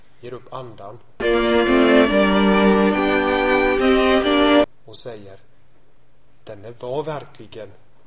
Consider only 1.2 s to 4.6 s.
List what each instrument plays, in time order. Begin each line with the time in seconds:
1.20 viola A#3, cello A#3, violin F4 D5
1.67 cello A3, viola C4
2.06 cello G3, viola D4, violin A#4
2.92 cello B3, violin G4 G5
3.79 cello C4, viola C4, violin D#5
4.21 cello A#3, viola D4, violin D5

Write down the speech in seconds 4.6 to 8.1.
och säger Denne var verkligen